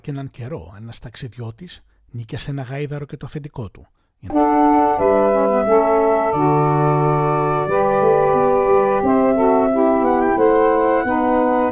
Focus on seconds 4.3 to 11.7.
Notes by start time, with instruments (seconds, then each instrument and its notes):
4.30 saxophone D4 A4, tuba D4, flute F#5
4.97 tuba G3, saxophone B4, flute E5
5.31 saxophone C#4
5.48 saxophone B3
5.64 tuba A3, saxophone C#4 A4
6.32 tuba D3, saxophone F#4, flute D5
7.67 tuba G3, saxophone G4 B4
8.00 tuba A3
8.33 tuba B3
8.66 tuba G3
9.02 tuba C4, saxophone C5, flute E5
9.34 saxophone F#4 A4
9.70 saxophone E4 G4
10.01 tuba B3, flute F#5
10.21 flute G5
10.36 tuba A3, saxophone C5, flute F#5
11.04 tuba B3, saxophone D#4 B4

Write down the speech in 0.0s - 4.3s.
και έναν καιρό ένας ταξιδιώτης νίκιασε ένα γάιδαρο και το αφεντικό του για